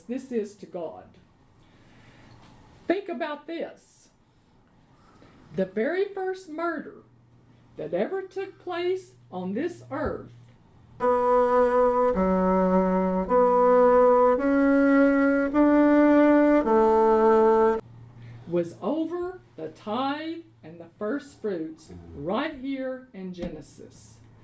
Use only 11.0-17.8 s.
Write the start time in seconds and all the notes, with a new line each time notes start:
11.00 B3
12.14 F#3
13.27 B3
14.37 C#4
15.53 D4
16.64 A3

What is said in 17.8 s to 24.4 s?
was over the tithe and the first fruits right here in Genesis.